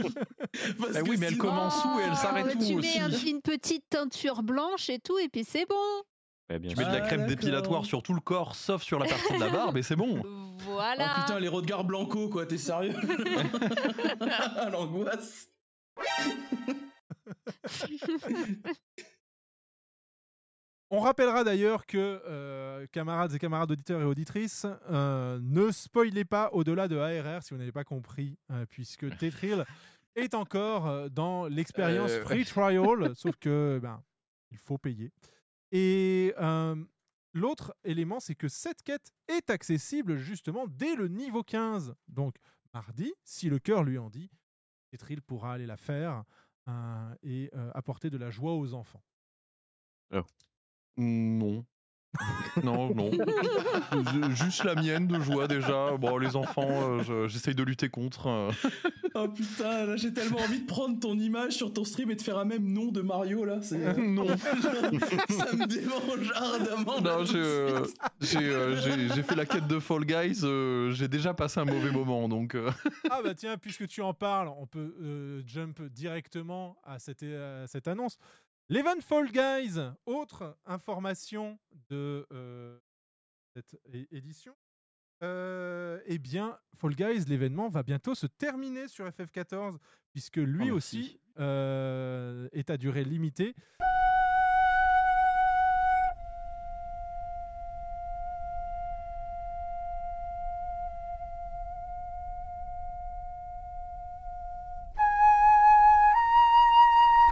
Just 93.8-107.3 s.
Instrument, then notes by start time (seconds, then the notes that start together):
flute
93.80 F#5
96.10 F5
104.97 G#5
106.13 A#5